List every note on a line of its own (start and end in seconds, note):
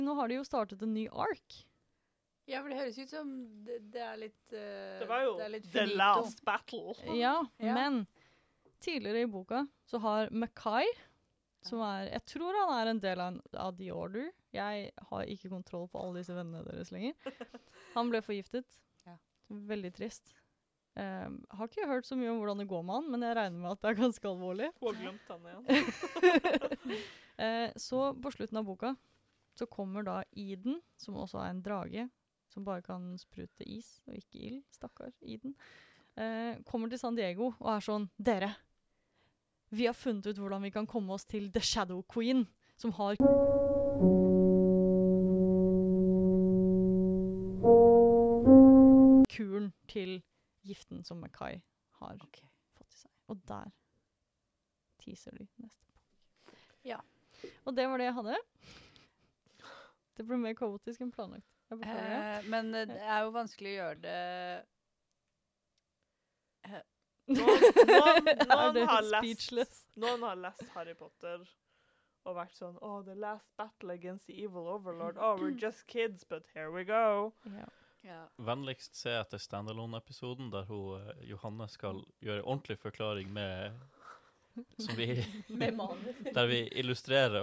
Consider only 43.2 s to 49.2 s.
43.20 44.00 C#4
44.00 47.63 F#3
47.63 48.44 A#3
48.45 49.25 C4